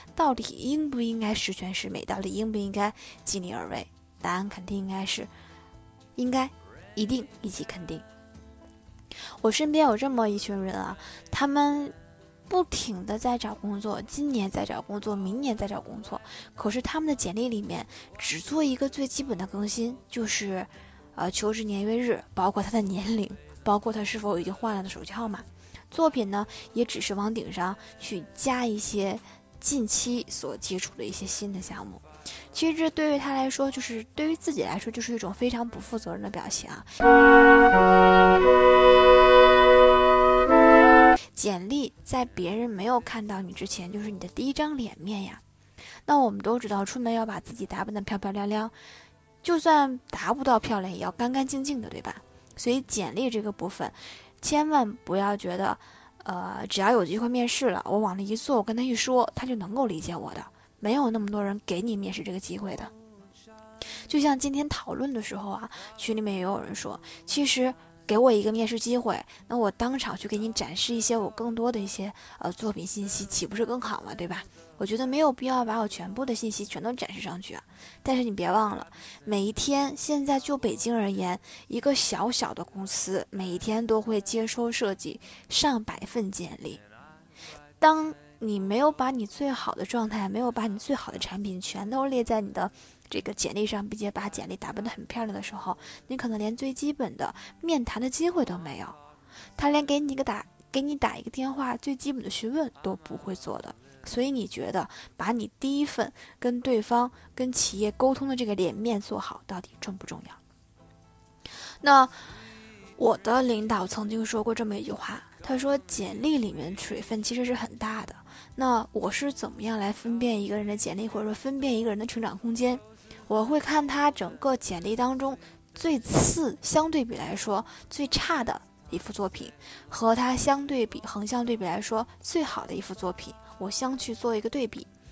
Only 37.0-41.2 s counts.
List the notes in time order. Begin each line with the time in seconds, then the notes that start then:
37.00 A#3 C#4 F#4 F#5
37.71 F#3 F#4 A#4
38.40 B3 B4 D#5
40.45 C4 E4 A4 E5
40.81 F#5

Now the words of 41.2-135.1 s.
简历在别人没有看到你之前，就是你的第一张脸面呀。那我们都知道，出门要把自己打扮得漂漂亮亮，就算达不到漂亮，也要干干净净的，对吧？所以简历这个部分，千万不要觉得，呃，只要有机会面试了，我往那一坐，我跟他一说，他就能够理解我的。没有那么多人给你面试这个机会的。就像今天讨论的时候啊，群里面也有人说，其实给我一个面试机会，那我当场去给你展示一些我更多的一些呃作品信息，岂不是更好吗？对吧？我觉得没有必要把我全部的信息全都展示上去啊。但是你别忘了，每一天现在就北京而言，一个小小的公司每一天都会接收设计上百份简历。当你没有把你最好的状态，没有把你最好的产品全都列在你的这个简历上，并且把简历打扮得很漂亮的时候，你可能连最基本的面谈的机会都没有。他连给你一个打给你打一个电话，最基本的询问都不会做的。所以你觉得把你第一份跟对方、跟企业沟通的这个脸面做好，到底重不重要？那我的领导曾经说过这么一句话，他说：“简历里面水分其实是很大的。”那我是怎么样来分辨一个人的简历，或者说分辨一个人的成长空间？我会看他整个简历当中最次、相对比来说最差的一幅作品，和他相对比横向对比来说最好的一幅作品，我相去做一个对比。